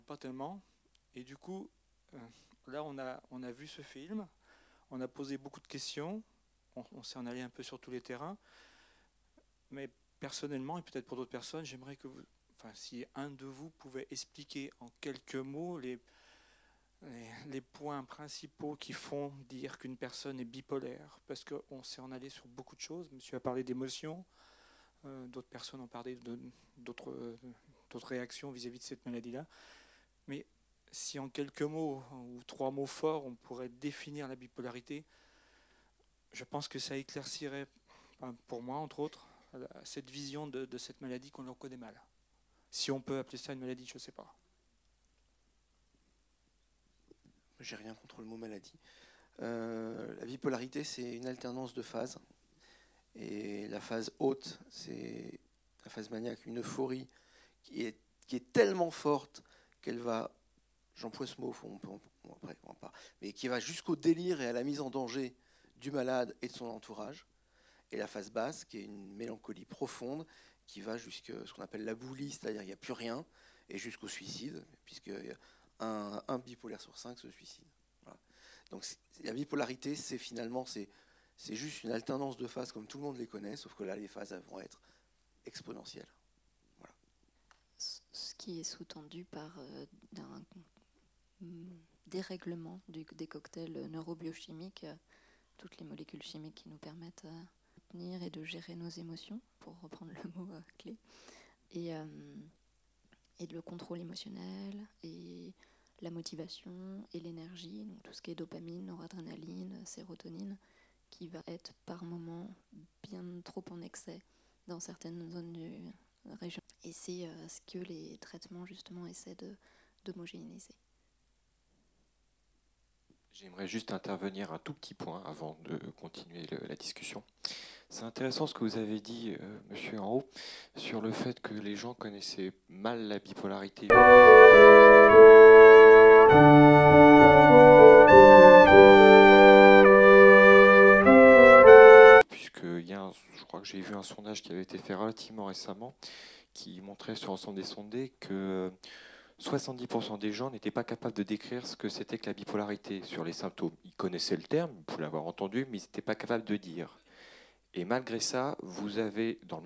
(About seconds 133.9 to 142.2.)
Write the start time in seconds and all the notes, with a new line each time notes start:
133.90 B3 F#4 B4 D5
134.24 A3
134.51 G#3 E4
135.08 A3 A4 C#5
136.29 D3 D4 F#5
136.90 D4
137.21 C#4
137.49 B3 B4
137.77 A3
138.07 G3 C5 A5
138.35 F#3
138.66 G3 B4 G5
138.97 A4
139.27 B4
139.84 G4 D5
141.04 C4 C5 E5
141.34 B3
141.62 A3 A4 F#5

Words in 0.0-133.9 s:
pas tellement. Et du coup, euh, là, on a, on a vu ce film, on a posé beaucoup de questions, on, on s'est en allé un peu sur tous les terrains. Mais personnellement, et peut-être pour d'autres personnes, j'aimerais que vous, si un de vous pouvait expliquer en quelques mots les, points principaux qui font dire qu'une personne est bipolaire, parce qu'on s'est en allé sur beaucoup de choses. Monsieur a parlé d'émotions, euh, d'autres personnes ont parlé d'autres réactions vis-à-vis de cette maladie-là. Mais si en quelques mots ou trois mots forts, on pourrait définir la bipolarité, je pense que ça éclaircirait, pour moi entre autres, cette vision de, de cette maladie qu'on leur connaît mal. Si on peut appeler ça une maladie, je ne sais pas. J'ai rien contre le mot maladie. Euh, la bipolarité, c'est une alternance de phases. Et la phase haute, c'est la phase maniaque, une euphorie qui est, tellement forte qu'elle va, j'emploie ce mot, on peut- mais qui va jusqu'au délire et à la mise en danger du malade et de son entourage. Et la phase basse, qui est une mélancolie profonde, qui va jusqu'à ce qu'on appelle la boulie, c'est-à-dire il n'y a plus rien, et jusqu'au suicide, puisque un, un bipolaire sur cinq se suicide. Donc la bipolarité, c'est finalement c'est juste une alternance de phases comme tout le monde les connaît, sauf que là les phases vont être exponentielles. ce qui est sous-tendu par euh, un dérèglement des cocktails neurobiochimiques, euh, toutes les molécules chimiques qui nous permettent euh, de et de gérer nos émotions, pour reprendre le mot euh, clé, et, euh, et le contrôle émotionnel, et la motivation, et l'énergie, donc tout ce qui est dopamine, noradrénaline, sérotonine, qui va être par moment bien trop en excès dans certaines zones du région. Et c'est euh, ce que les traitements justement essaient de- d'homogénéiser. J'aimerais juste intervenir un tout petit point avant de continuer la discussion. C'est intéressant ce que vous avez dit, euh, monsieur en haut, sur le fait que les gens connaissaient mal la bipolarité,